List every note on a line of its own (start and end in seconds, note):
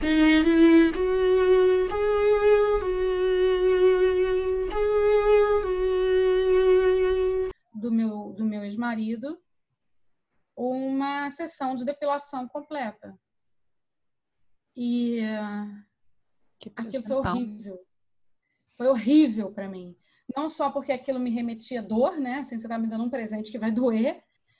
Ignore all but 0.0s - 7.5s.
0.02 0.44 D#4
0.44 0.91 E4
0.94 1.88 F#4
1.90 2.81 G#4
2.81 4.68 F#4
4.71 5.62 G#4
5.62 7.50 F#4